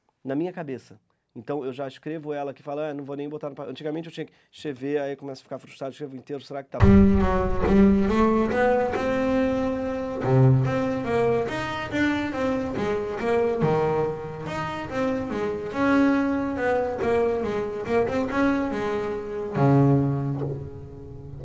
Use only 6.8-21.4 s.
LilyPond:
\new Staff \with { instrumentName = "double bass" } { \time 4/4 \tempo 4 = 141 g4 fis4 g4 a4 | b4 c'2. | c4 c'4 ais4 dis'4 | d'4 c'4 gis4 ais4 |
dis2 dis'4 c'4 | gis4 cis'2 b4 | ais4 gis4 ais8 c'8 cis'4 | gis2 cis2 | }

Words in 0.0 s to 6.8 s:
na minha cabeça. Então eu já escrevo ela que fala, ah, não vou nem botar no papel. Antigamente eu tinha que escrever, aí começo a ficar frustrado, escrevo inteiro, será que tá